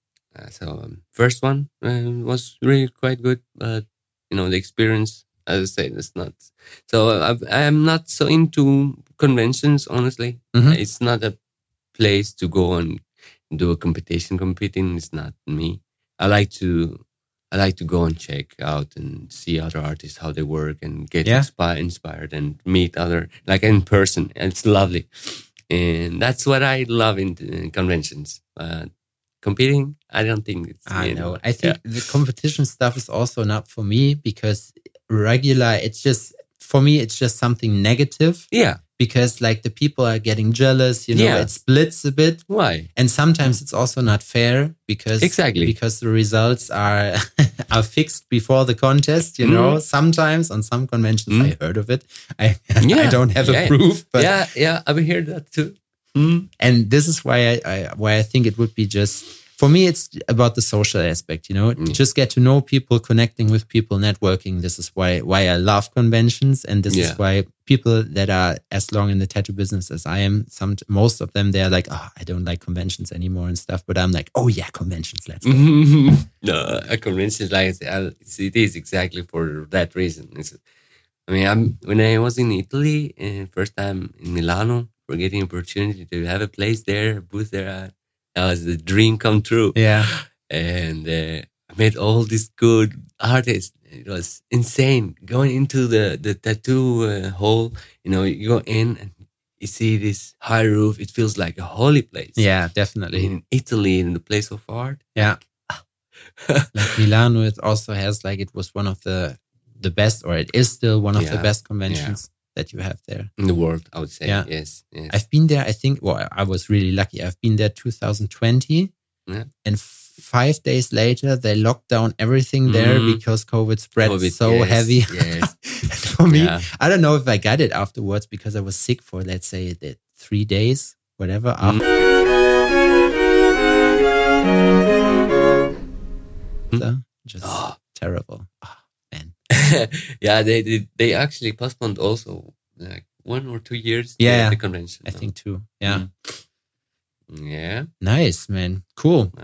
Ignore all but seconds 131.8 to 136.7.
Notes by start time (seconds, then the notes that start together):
131.80 D#4 F#4 A#4 F#5
132.03 C#4
132.24 B3 D#5 G#5
132.68 C#4 F4 C#5
132.89 B4
133.10 D#4 F#4 A#4 F#5
133.54 C4 D#4 G#4
133.97 C#4 F5
134.42 F#3 A#4 D#5
134.85 G#3 C4 G#4
135.08 F#4
135.27 C#3 G#3 F4 C#5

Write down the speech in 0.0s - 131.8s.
uh, so um, first one um, was really quite good but you know the experience I say it's not so I've, I'm not so into conventions honestly Mhm. it's not a place to go and do a competition competing is not me I like to I like to go and check out and see other artists how they work and get Yeah. inspi- inspired and meet other like in person. It's lovely, and that's what I love in, in conventions. Uh, competing, I don't think it's. I me know. anymore. I think the competition stuff is also not for me because regular, it's just, for me, it's just something negative Yeah. because like the people are getting jealous, you know, Yeah. it splits a bit. Why? And sometimes it's also not fair because Exactly. because the results are are fixed before the contest. You know, sometimes on some conventions Mm. I heard of it. I Yeah. I don't have Yeah. a proof, but yeah, yeah, I've heard that too. Mm. and this is why I, I why I think it would be just for me. It's about the social aspect. You know, Mm. just get to know people, connecting with people, networking. This is why why I love conventions, and this Yeah. is why people that are as long in the tattoo business as I am, some most of them they're like, oh, I don't like conventions anymore and stuff. But I'm like, oh yeah, conventions. Let's go. no, a convention like I say, I- it's- it is exactly for that reason. It's, I mean, I'm when I was in Italy and first time in Milano, for getting opportunity to have a place there, a booth there, uh, that was the dream come true. Yeah. And uh, I met all these good artists. It was insane going into the the tattoo uh, hall. You know, you go in and you see this high roof. It feels like a holy place. Yeah, definitely. in Italy, in the place of art. Yeah. like Milano, it also has like it was one of the the best, or it is still one of the best conventions that you have there. in the world, I would say. Yeah. Yes, yes. I've been there. I think. Well, I was really lucky. I've been there 2020, Yeah. and five days later they locked down everything there Mhm. because COVID spread COVID, so yes, heavy. yes. For me, Yeah. I don't know if I got it afterwards because I was sick for let's say the three days, whatever Mhm.